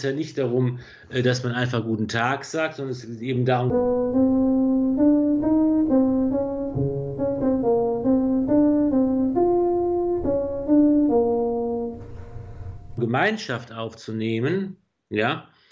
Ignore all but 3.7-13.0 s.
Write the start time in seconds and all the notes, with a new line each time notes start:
3.70 B3
4.13 C4
4.97 D4
5.42 D#4
5.89 C4
6.30 C#4
6.74 C#3
7.18 C#4
7.41 C4
7.63 A#3
8.04 C4
8.47 D4
8.91 C4
9.35 F4
10.24 C#4
10.66 D4
11.09 A#3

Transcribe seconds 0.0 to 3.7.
ja nicht darum, äh, dass man einfach guten Tag sagt, sondern es geht eben darum,